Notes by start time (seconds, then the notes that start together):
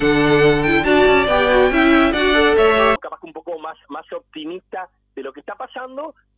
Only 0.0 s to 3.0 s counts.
0.00 D3 D4 A4 F#5
0.62 E4 G5
0.84 D4 F#4 D5 A5
1.06 C#4
1.26 B3 G4 G5
1.50 F#4
1.70 C#4 E4 E5
2.12 D4 F#4 D5 F#5
2.33 A4
2.56 A3 C#5 E5
2.77 G4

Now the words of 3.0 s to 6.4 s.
capaz un poco más, más optimista de lo que está pasando,